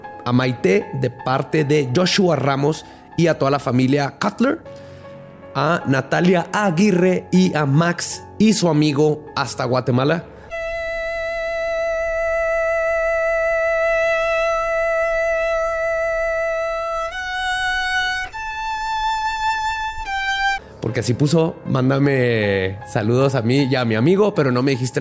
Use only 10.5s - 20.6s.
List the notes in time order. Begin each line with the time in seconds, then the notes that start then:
10.50 E5
17.11 F#5
18.32 A5
20.05 G5